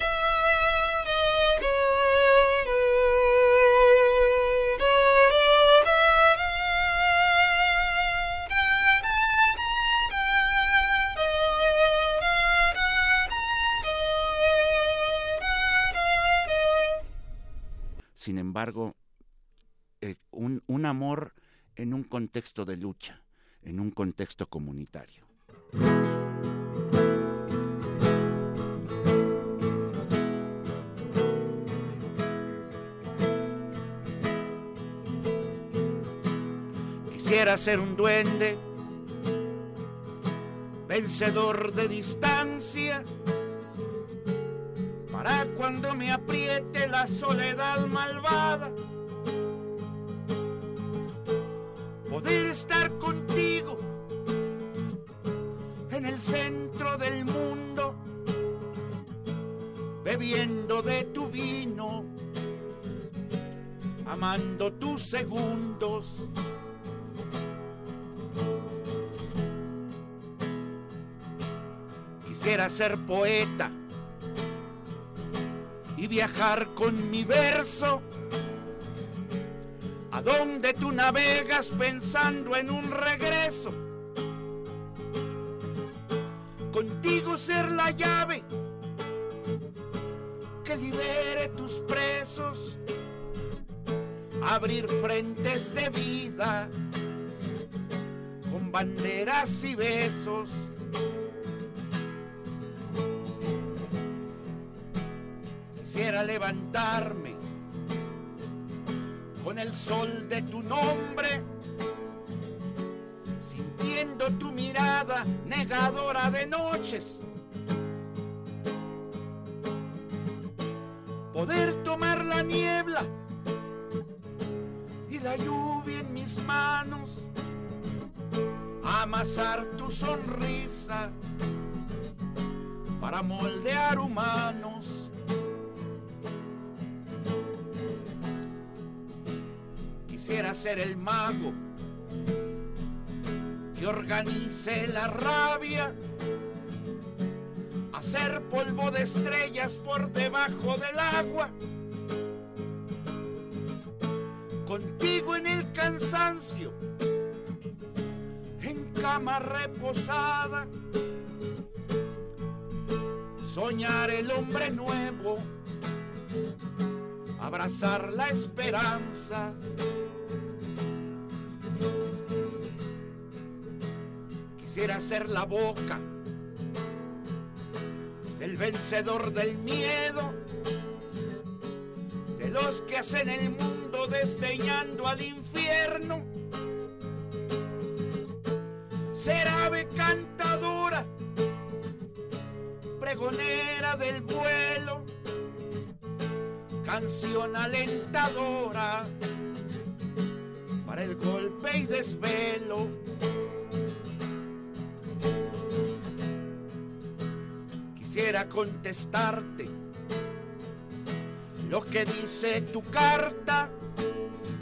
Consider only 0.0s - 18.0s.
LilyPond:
\new Staff \with { instrumentName = "violin" } { \time 4/4 \tempo 4 = 113 e''2 dis''4 cis''4~ | cis''4 b'2.~ | b'4 cis''4 d''4 e''4 | f''1 |
g''4 a''4 ais''4 g''4~ | g''4 dis''2 f''4 | fis''4 ais''4 dis''2~ | dis''4 fis''4 f''4 dis''4 | }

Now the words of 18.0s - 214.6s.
sin embargo, eh, un, un amor en un contexto de lucha, en un contexto comunitario. Quisiera ser un duende, vencedor de distancia, para cuando me apriete la soledad malvada, poder estar contigo en el centro del mundo, bebiendo de tu vino, amando tus segundos. Quisiera ser poeta y viajar con mi verso a donde tú navegas pensando en un regreso. Contigo ser la llave que libere tus presos, abrir frentes de vida con banderas y besos. Quisiera levantarme con el sol de tu nombre, sintiendo tu mirada negadora de noches. Poder tomar la niebla y la lluvia en mis manos, amasar tu sonrisa para moldear humanos. Quisiera ser el mago que organice la rabia, hacer polvo de estrellas por debajo del agua. Contigo en el cansancio, en cama reposada, soñar el hombre nuevo, abrazar la esperanza. Quisiera ser la boca del vencedor del miedo, de los que hacen el mundo desdeñando al infierno. Ser ave cantadora, pregonera del vuelo, canción alentadora para el golpe y desvelo. Quisiera contestarte. Lo que dice tu carta,